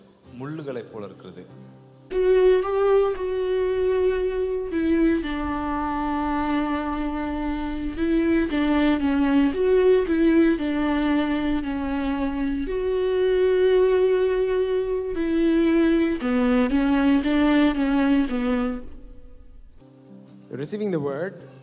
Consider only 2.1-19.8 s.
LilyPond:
\new Staff \with { instrumentName = "viola" } { \time 4/4 \tempo 4 = 115 fis'4 g'4 fis'2~ | fis'4 e'4 d'2~ | d'2.~ d'16 e'8.~ | e'16 d'4 cis'4 fis'4 e'8.~ |
e'16 d'2 cis'4.~ cis'16~ | cis'16 fis'2.~ fis'8.~ | fis'4 e'2 b4 | cis'4 d'4 cis'4 b4 | }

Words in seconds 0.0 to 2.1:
முள்ளுகளை போல இருக்கிறது